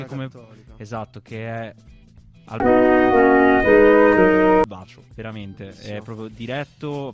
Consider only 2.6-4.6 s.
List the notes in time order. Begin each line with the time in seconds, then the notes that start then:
2.60 B3 D#4 F#4 D#5
3.11 A#3 C#4
3.63 G#3 D#4 B4
4.15 F#3 A#4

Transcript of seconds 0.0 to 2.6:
come. Cattolica. Esatto, che è al